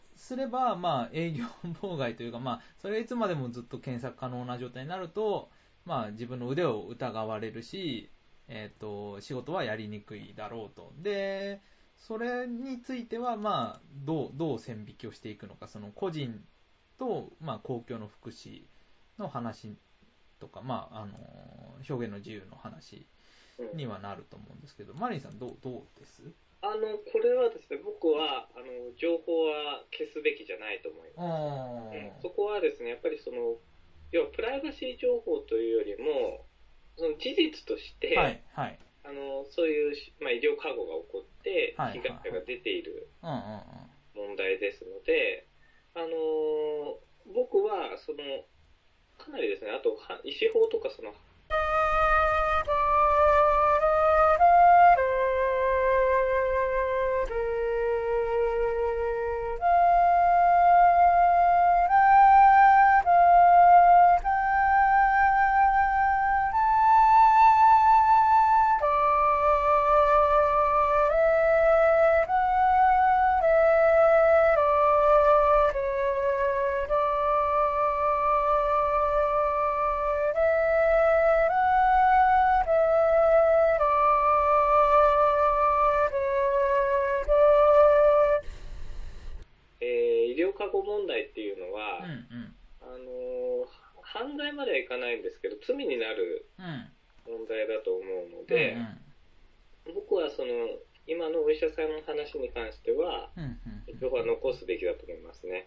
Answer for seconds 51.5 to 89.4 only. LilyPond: \new Staff \with { instrumentName = "flute" } { \time 4/4 \tempo 4 = 52 dis''4 d''4 dis''8 f''8 c''4~ | c''4 ais'2 f''4~ | f''4 g''4 f''4 g''4~ | g''4 a''2 d''4~ |
d''4 e''4 fis''4 e''4 | d''4 cis''4 d''2~ | d''4 e''4 fis''4 e''4 | d''2 cis''4 d''4 | }